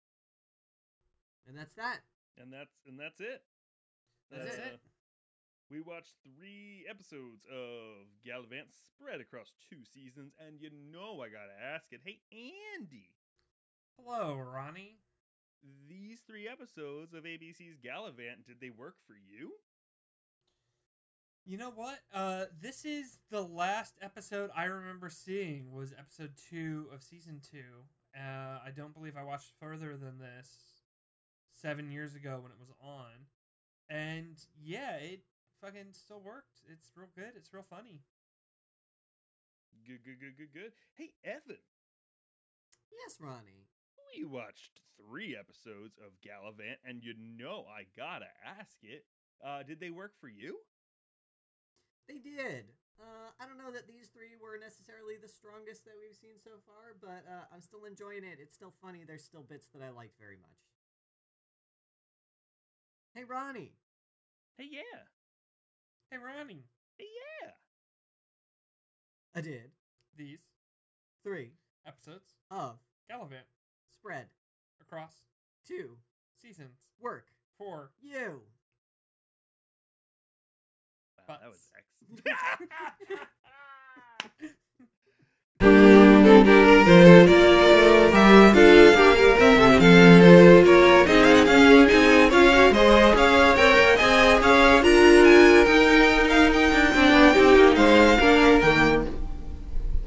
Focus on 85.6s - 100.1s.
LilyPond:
<<
  \new Staff \with { instrumentName = "violin" } { \time 4/4 \tempo 4 = 143 g'4. a'8 ais'4 c''4 | d''2 e''4 f''4~ | f''4 e''4 f''4 c''4 | cis''4 dis''8 f''16 fis''16 f''4 gis''4 |
f''4 dis''4 f''4 g''4 | gis''4 f''4 ais''4 gis''4 | g''4. f''8 g''2~ | g''4 f''2 g''4 | }
  \new Staff \with { instrumentName = "violin" } { \time 4/4 d'2 g'8 ais'4 a'8 | ais'2. a'4 | g'8 ais'4 a'16 g'16 a'2 | ais'4 gis'2. |
cis''4 c''4 cis''2 | dis''4 cis''4 ais'2~ | ais'2. d''4 | g'4 c''4 ais'2 | }
  \new Staff \with { instrumentName = "viola" } { \time 4/4 ais4. c'8 d'4 f'4~ | f'2 g'4 f'4 | d'8 g8 c'2 f'4~ | f'4 dis'4 cis'4 dis'4 |
f'8 fis'8 gis'2 ais'4 | gis'2 f'2 | dis'2. d'4 | dis'2 d'4 ais4 | }
  \new Staff \with { instrumentName = "cello" } { \time 4/4 g2. f4 | ais4 a4 g4 d'4 | ais4 c'8 c8 f2 | ais4 c'4 cis'4 c'4 |
cis'4 gis4 cis'4 c'8 ais8 | c'4 cis'4 d'2 | dis'2~ dis'8 d'8 c'8 b8 | c'8 ais8 gis4 ais4 dis4 | }
>>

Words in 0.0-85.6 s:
And that's that. and that's and that's it. That's Uh, it. We watched three episodes of Galavant spread across two seasons, and you know I gotta ask it. Hey, Andy, Hello, Ronnie. these three episodes of ABC's Galavant, did they work for you? You know what? Uh, this is the last episode I remember seeing was episode two of season two. Uh, I don't believe I watched further than this seven years ago when it was on. And yeah, it fucking still worked. It's real good. It's real funny. Good, good, good, good, good. Hey, Evan, Yes, Ronnie. we watched three episodes of Galavant, and you know I gotta ask it. Uh, did they work for you? They did. Uh, I don't know know that these three were necessarily the strongest that we've seen so far, but uh, I'm still enjoying it. It's still funny. There's still bits that I liked very much. Hey, Ronnie. Hey, yeah. Hey, Ronnie. Hey, yeah. I did These three episodes of Galavant spread across two seasons work for you. Wow, that was excellent.